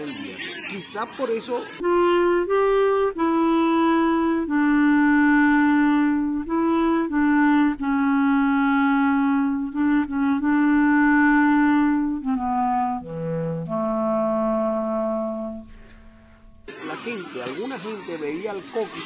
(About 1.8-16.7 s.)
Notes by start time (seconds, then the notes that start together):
1.80 F4
2.46 G4
3.15 E4
4.46 D4
6.46 E4
7.08 D4
7.79 C#4
9.72 D4
10.07 C#4
10.40 D4
12.21 C4
12.35 B3
13.01 E3
13.66 A3